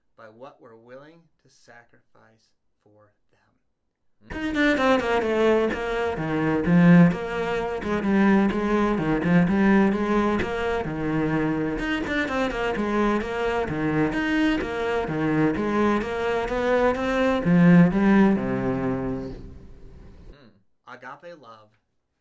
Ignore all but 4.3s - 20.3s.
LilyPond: \new Staff \with { instrumentName = "cello" } { \time 4/4 \tempo 4 = 128 dis'8 d'8 c'8 ais8 a4 ais4 | dis4 f4 ais4. gis8 | g4 gis4 dis8 f8 g4 | gis4 ais4 dis2 |
dis'8 d'8 c'8 ais8 gis4 ais4 | dis4 dis'4 ais4 dis4 | gis4 ais4 b4 c'4 | f4 g4 c2 | }